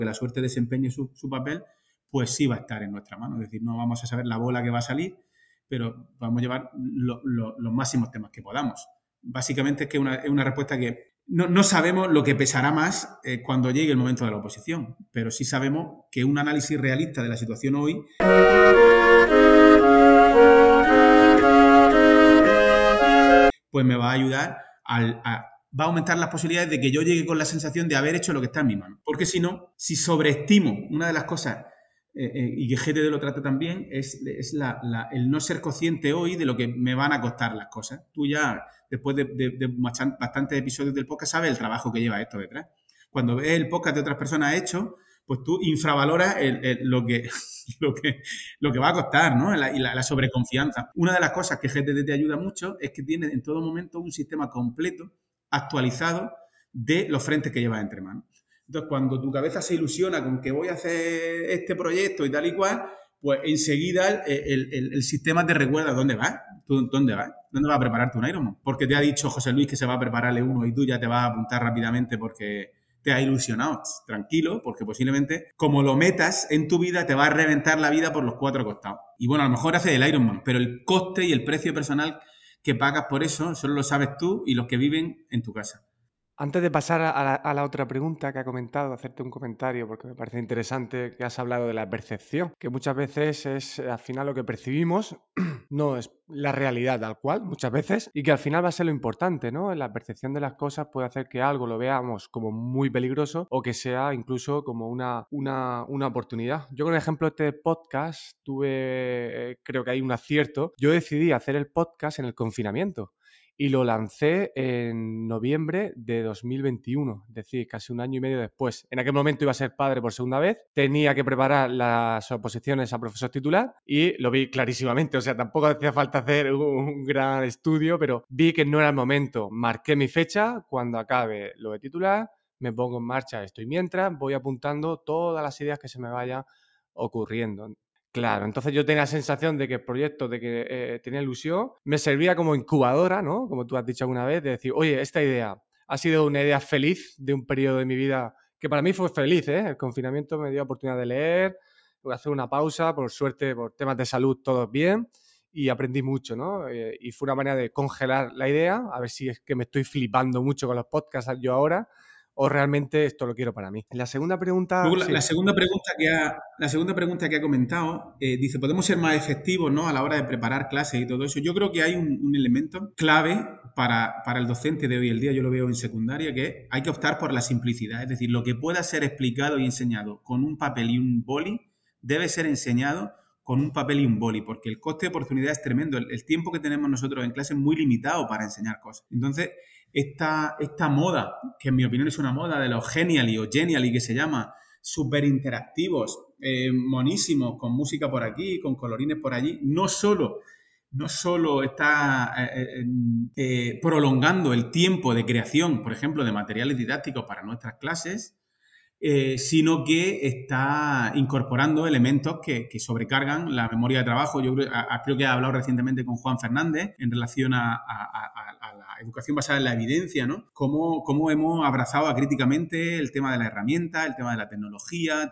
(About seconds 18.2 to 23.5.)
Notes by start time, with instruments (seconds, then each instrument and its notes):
18.20 bassoon F#3, cello F#4, clarinet A#4, flute D#5
18.48 bassoon G#3
18.73 bassoon A#3, cello F4, flute C#5
19.27 bassoon C4, cello D#4, clarinet G#4, flute D#5
19.79 cello C#4, bassoon C#4, flute F5
20.32 bassoon A#3, clarinet A#4, flute F#5
20.84 bassoon C4, cello D#4, clarinet G#4
21.40 cello C#4, bassoon C#4, flute F5
21.90 bassoon C4, cello D#4, flute D#5
22.42 bassoon G#3, cello G#4, clarinet C5
22.98 bassoon C#4, clarinet C#5, flute F5
23.26 clarinet C5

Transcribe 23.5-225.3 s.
pues me va a ayudar a, va a aumentar las posibilidades de que yo llegue con la sensación de haber hecho lo que está en mi mano. Porque si no, si sobreestimo una de las cosas eh, eh, y que GTD lo trata también, es, el no ser consciente hoy de lo que me van a costar las cosas. Tú ya, después de, bastantes episodios del podcast, sabes el trabajo que lleva esto detrás. Cuando ves el podcast de otras personas hecho, pues tú infravaloras lo, que, lo, que, lo que va a costar, ¿no? y la, sobreconfianza. Una de las cosas que GTD te ayuda mucho es que tiene en todo momento un sistema completo, actualizado, de los frentes que llevas entre manos. Entonces, cuando tu cabeza se ilusiona con que voy a hacer este proyecto y tal y cual, pues enseguida el, sistema te recuerda dónde vas, dónde vas, dónde vas a prepararte un Ironman. Porque te ha dicho José Luis que se va a prepararle uno y tú ya te vas a apuntar rápidamente porque te ha ilusionado. Tranquilo, porque posiblemente como lo metas en tu vida te va a reventar la vida por los cuatro costados. Y bueno, a lo mejor hace el Ironman, pero el coste y el precio personal que pagas por eso solo lo sabes tú y los que viven en tu casa. Antes de pasar a la, otra pregunta que ha comentado, hacerte un comentario, porque me parece interesante que has hablado de la percepción, que muchas veces es al final lo que percibimos, no es la realidad tal cual, muchas veces, y que al final va a ser lo importante, ¿no? La percepción de las cosas puede hacer que algo lo veamos como muy peligroso o que sea incluso como una, una, una oportunidad. Yo con el ejemplo de este podcast tuve, eh, creo que hay un acierto, yo decidí hacer el podcast en el confinamiento y lo lancé en noviembre de 2021, es decir, casi un año y medio después. En aquel momento iba a ser padre por segunda vez, tenía que preparar las oposiciones a profesor titular y lo vi clarísimamente, o sea, tampoco hacía falta hacer un gran estudio, pero vi que no era el momento. Marqué mi fecha, cuando acabe lo de titular, me pongo en marcha, estoy mientras, voy apuntando todas las ideas que se me vayan ocurriendo. Claro, entonces yo tenía la sensación de que el proyecto, de que eh, tenía ilusión, me servía como incubadora, ¿no? Como tú has dicho alguna vez, de decir, oye, esta idea ha sido una idea feliz de un periodo de mi vida que para mí fue feliz, ¿eh? El confinamiento me dio oportunidad de leer, de hacer una pausa, por suerte, por temas de salud, todo bien, y aprendí mucho, ¿no? Eh, y fue una manera de congelar la idea, a ver si es que me estoy flipando mucho con los podcasts yo ahora, o realmente esto lo quiero para mí. La segunda pregunta... la, segunda pregunta que ha, la segunda pregunta que ha comentado eh, dice, ¿podemos ser más efectivos ¿no? a la hora de preparar clases y todo eso? Yo creo que hay un, elemento clave para, para, el docente de hoy el día, yo lo veo en secundaria, que hay que optar por la simplicidad. Es decir, lo que pueda ser explicado y enseñado con un papel y un boli debe ser enseñado con un papel y un boli, porque el coste de oportunidad es tremendo. El, el tiempo que tenemos nosotros en clase es muy limitado para enseñar cosas. Entonces, esta, esta moda, que en mi opinión es una moda de los genially o genially que se llama, súper interactivos, eh, monísimos, con música por aquí, con colorines por allí, no solo, no solo está eh, eh, prolongando el tiempo de creación, por ejemplo, de materiales didácticos para nuestras clases, eh, sino que está incorporando elementos que, sobrecargan la memoria de trabajo. Yo creo, que he hablado recientemente con Juan Fernández en relación a, la educación basada en la evidencia, ¿no? Cómo, cómo hemos abrazado críticamente el tema de la herramienta, el tema de la tecnología.